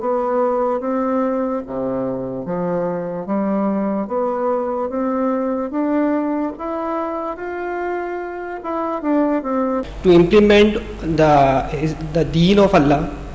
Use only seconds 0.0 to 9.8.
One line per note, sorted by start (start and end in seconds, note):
0.00 0.80 B3
0.80 1.62 C4
1.66 2.45 C3
2.45 3.26 F3
3.26 4.07 G3
4.07 4.89 B3
4.89 5.70 C4
5.70 6.52 D4
6.58 7.36 E4
7.36 8.59 F4
8.63 9.01 E4
9.01 9.42 D4
9.42 9.83 C4